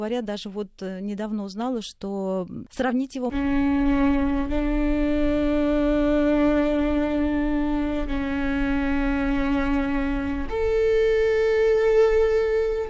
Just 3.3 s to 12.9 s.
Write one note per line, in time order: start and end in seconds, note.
3.30 4.49 C#4
4.49 8.07 D4
8.07 10.47 C#4
10.49 12.89 A4